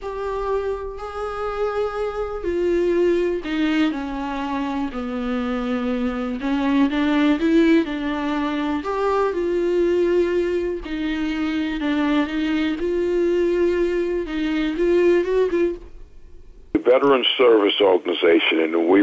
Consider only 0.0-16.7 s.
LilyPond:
\new Staff \with { instrumentName = "viola" } { \time 4/4 \tempo 4 = 122 g'2 gis'2~ | gis'4 f'2 dis'4 | cis'2 b2~ | b4 cis'4 d'4 e'4 |
d'2 g'4 f'4~ | f'2 dis'2 | d'4 dis'4 f'2~ | f'4 dis'4 f'4 fis'8 f'8 | }